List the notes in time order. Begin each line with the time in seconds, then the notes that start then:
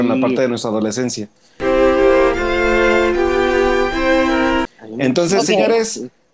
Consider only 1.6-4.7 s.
1.60 C4 E4 G4 C5
1.98 A#3
2.33 A3 F4 C5 F5
3.13 B3 G4 G5
3.92 C4 E4 C5
4.29 A#4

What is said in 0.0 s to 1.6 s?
en la parte de nuestra adolescencia.